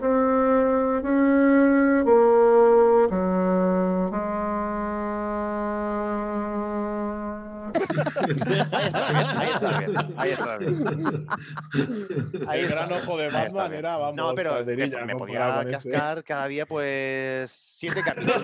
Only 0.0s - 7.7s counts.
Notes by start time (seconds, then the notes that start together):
0.00 C4
1.02 C#4
2.05 A#3
3.10 F#3
4.11 G#3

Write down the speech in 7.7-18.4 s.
Ahí está bien, ahí está bien, ahí está bien. Ahí el gran ojo de ahí está Batman era, vamos, No, pero me, me podía cascar cada día, pues, siete No capítulos.